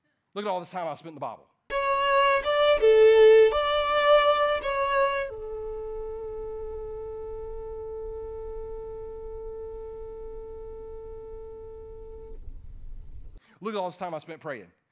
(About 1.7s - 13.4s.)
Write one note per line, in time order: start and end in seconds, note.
1.70 2.42 C#5
2.44 2.80 D5
2.80 3.51 A4
3.51 4.60 D5
4.62 5.29 C#5
5.29 12.34 A4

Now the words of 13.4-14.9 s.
Look at all this time I spent praying.